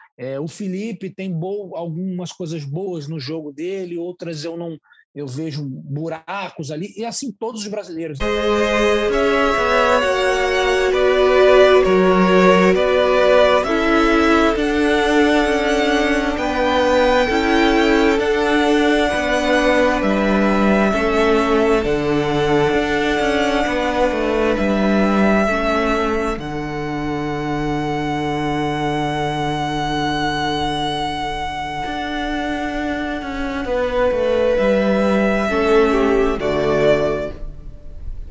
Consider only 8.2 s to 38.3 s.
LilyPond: <<
  \new Staff \with { instrumentName = "violin" } { \time 4/4 \tempo 4 = 66 dis''4 e''4 fis''4 d''4 | cis''4 d''4 e''4 fis''4~ | fis''4 g''2 fis''4~ | fis''4 e''2 fis''4~ |
fis''2 e''2 | fis''1~ | fis''1~ | fis''4 e''2 d''4 | }
  \new Staff \with { instrumentName = "violin" } { \time 4/4 c''4 cis''2 b'4 | ais'4 b'4 a'2~ | a'4 b'4 a'2 | b'2 a'2~ |
a'4 b'2 a'4~ | a'1~ | a'1 | b'2 a'8 g'8 fis'4 | }
  \new Staff \with { instrumentName = "viola" } { \time 4/4 gis'2 fis'2~ | fis'2 e'4 d'4~ | d'2 e'4 d'4~ | d'2 cis'4 d'4~ |
d'2. cis'4 | d'1~ | d'1~ | d'2 cis'4 a4 | }
  \new Staff \with { instrumentName = "cello" } { \time 4/4 gis4 cis'8 b8 ais4 b4 | fis4 b4 cis'4 d'4 | cis'4 b4 cis'4 d'4 | b4 g4 a4 d4 |
d'8 cis'8 b8 a8 g4 a4 | d1~ | d2 d'4. cis'8 | b8 a8 g4 a4 d4 | }
>>